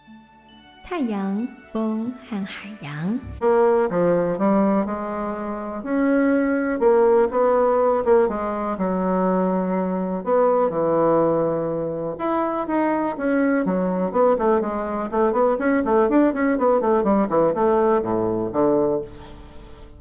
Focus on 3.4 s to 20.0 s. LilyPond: \new Staff \with { instrumentName = "bassoon" } { \time 4/4 \tempo 4 = 123 ais4 f4 g4 gis4~ | gis4 cis'2 ais4 | b4. ais8 gis4 fis4~ | fis2 b4 e4~ |
e2 e'4 dis'4 | cis'4 fis4 b8 a8 gis4 | a8 b8 cis'8 a8 d'8 cis'8 b8 a8 | g8 e8 a4 a,4 d4 | }